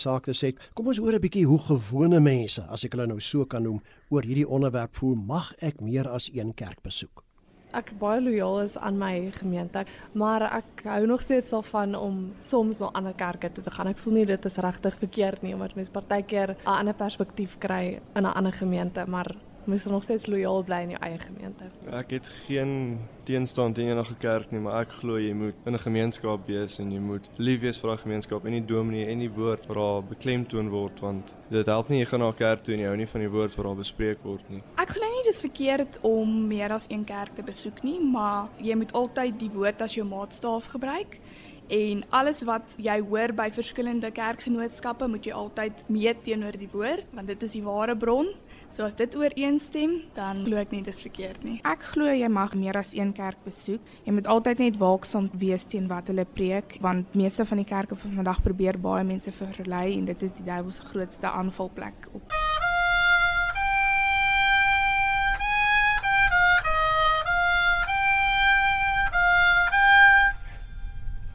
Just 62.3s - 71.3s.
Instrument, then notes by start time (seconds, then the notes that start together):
oboe
62.30 D#5
62.60 F5
63.55 G5
65.38 G#5
66.03 G5
66.30 F5
66.63 D#5
67.25 F5
67.86 G5
69.12 F5
69.71 G5